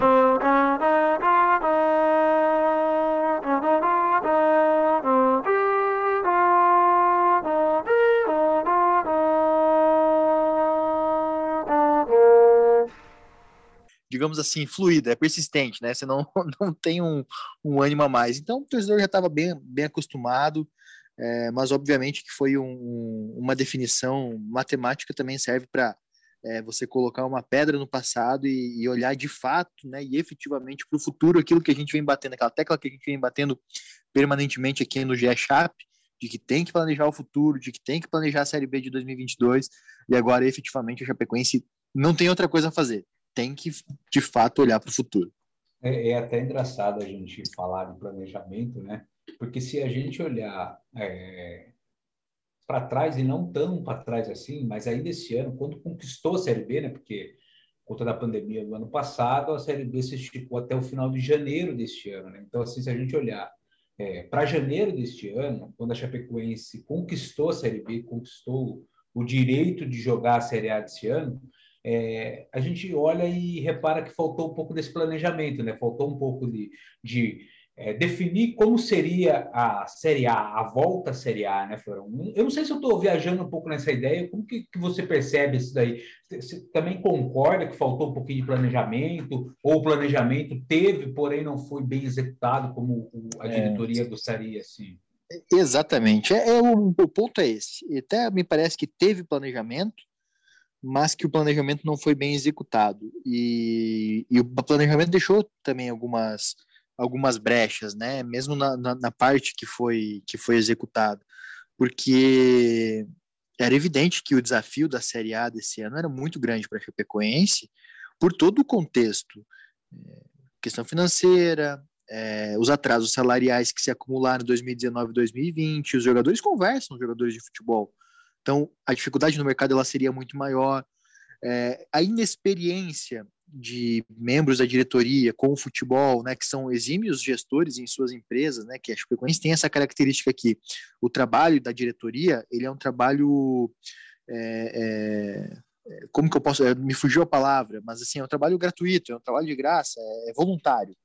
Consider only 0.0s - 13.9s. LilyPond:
\new Staff \with { instrumentName = "trombone" } { \time 4/4 \tempo 4 = 149 c'4 cis'4 dis'4 f'4 | dis'1~ | dis'8 cis'8 dis'8 f'4 dis'4.~ | dis'8 c'4 g'2 f'8~ |
f'2~ f'8 dis'4 ais'8~ | ais'8 dis'4 f'4 dis'4.~ | dis'1~ | dis'4 d'4 ais2 | }